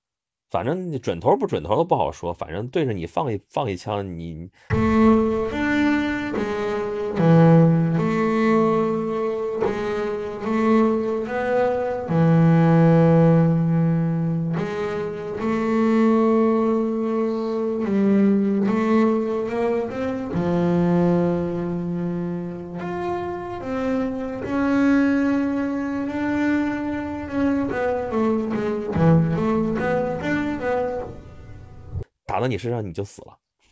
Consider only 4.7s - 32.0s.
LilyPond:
\new Staff \with { instrumentName = "double bass" } { \time 4/4 \tempo 4 = 73 a4 d'4 gis4 e4 | a2 gis4 a4 | b4 e2. | gis4 a2. |
g4 a4 ais8 c'8 f4~ | f2 f'4 c'4 | cis'2 d'4. cis'8 | b8 a8 gis8 e8 a8 b8 d'8 b8 | }